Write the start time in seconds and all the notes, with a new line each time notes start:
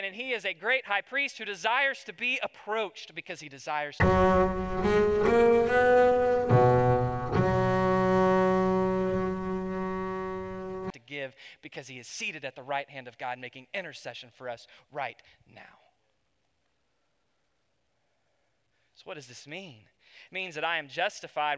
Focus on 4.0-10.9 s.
4.00 F#3
4.83 G#3
5.27 A#3
5.67 B3
6.50 B2
7.35 F#3